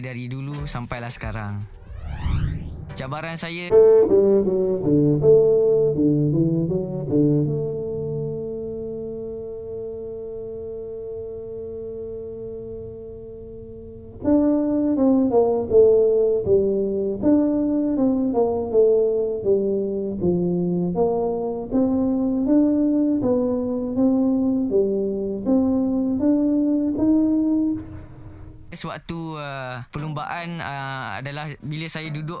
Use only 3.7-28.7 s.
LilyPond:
\new Staff \with { instrumentName = "tuba" } { \time 4/4 \tempo 4 = 80 a8 g8 fis8 d8 a4 d8 e8 | fis8 d8 a2.~ | a1~ | a2 d'4 c'8 ais8 |
a4 g4 d'4 c'8 ais8 | a4 g4 f4 ais4 | c'4 d'4 b4 c'4 | g4 c'4 d'4 dis'4 | }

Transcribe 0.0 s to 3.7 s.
dari dulu sampailah sekarang. Cabaran saya